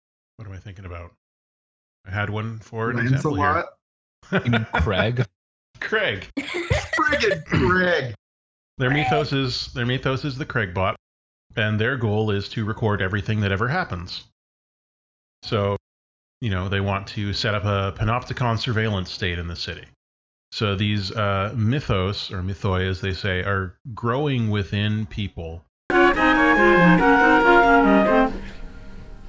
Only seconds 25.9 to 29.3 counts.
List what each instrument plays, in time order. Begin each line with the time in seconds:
25.90 cello C#4, clarinet F4 F#5, oboe C#5
26.15 cello C4, clarinet D#4 G#5, oboe D#5
26.35 cello A#3, oboe C#5
26.55 cello G#3, clarinet F4, oboe C5
26.76 cello F3, clarinet D#4
26.97 cello A#3, clarinet C#4 F#5, oboe A#4
27.20 cello C4, clarinet D#4
27.41 cello C#4, clarinet F4 F5
27.62 cello A#3, clarinet C#4
27.83 cello G3, clarinet D#5
28.05 cello A3, clarinet C4, oboe C5